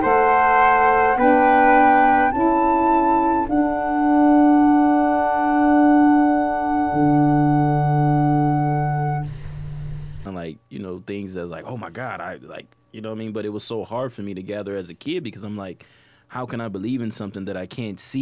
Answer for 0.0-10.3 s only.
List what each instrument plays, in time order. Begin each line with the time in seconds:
0.00 tuba A3, saxophone A4, trumpet C5, flute F#5
1.16 tuba B3, saxophone D4, trumpet B4, flute G5
2.31 tuba C#4, saxophone E4, trumpet A4, flute A5
3.46 saxophone D4, tuba D4, flute F#5
6.92 tuba D3